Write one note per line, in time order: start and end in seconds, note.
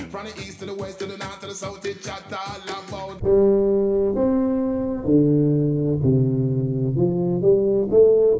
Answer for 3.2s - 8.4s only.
3.23 4.15 G3
4.15 5.05 C4
5.05 5.98 D3
6.03 6.95 C3
6.95 7.41 F3
7.41 7.88 G3
7.90 8.37 A3